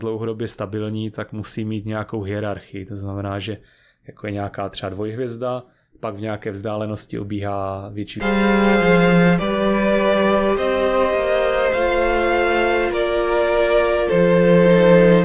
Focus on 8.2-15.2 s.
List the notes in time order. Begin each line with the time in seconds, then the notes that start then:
8.20 G3 G#4 C5 F5
8.79 F3
9.38 G3 G4 B4 D5
10.56 C4 C5 D#5
11.13 A#3
11.72 A3 F4 F5
12.90 A#3 A#4 D5
14.07 F3 A4 C5
14.65 D#4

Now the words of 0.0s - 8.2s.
dlouhodobě stabilní, tak musí mít nějakou hierarchii. To znamená, že jako je nějaká třeba dvojhvězda, pak v nějaké vzdálenosti obíhá, větší